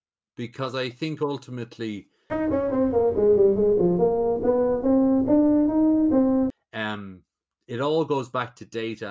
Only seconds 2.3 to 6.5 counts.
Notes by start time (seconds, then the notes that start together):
2.30 D#4
2.50 C#4
2.71 C4
2.92 A#3
3.16 G#3
3.36 G3
3.55 G#3
3.79 F3
3.98 A#3
4.43 B3
4.82 C4
5.27 D4
5.67 D#4
6.11 C4